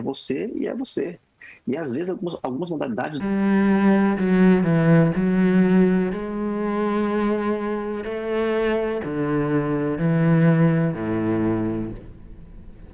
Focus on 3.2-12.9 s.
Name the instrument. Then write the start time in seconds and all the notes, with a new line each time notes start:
cello
3.20 G3
4.17 F#3
4.63 E3
5.15 F#3
6.12 G#3
8.04 A3
9.04 D3
9.98 E3
10.94 A2